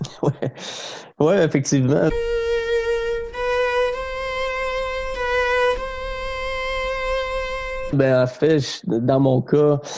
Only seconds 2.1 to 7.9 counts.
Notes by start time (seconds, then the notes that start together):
2.10 A#4
3.33 B4
3.93 C5
5.15 B4
5.77 C5